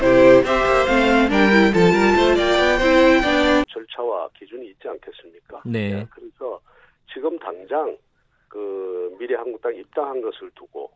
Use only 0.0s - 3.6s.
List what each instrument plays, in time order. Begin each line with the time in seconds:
0.00 cello C3, viola E4, violin G4 C5
0.43 cello C4, viola G4, violin C5 E5
0.65 cello A#3
0.86 cello A3, viola C4, violin F5
1.28 cello G3, viola D4, violin A#4 G5
1.52 viola E4
1.72 cello F3, viola F4, violin A4 A5
1.92 cello G3, violin A#4
2.16 cello A3, violin C5
2.35 cello A#3, violin D5 G5
2.58 cello B3
2.77 cello C4, viola E4, violin C5
3.21 cello B3, viola D4, violin D5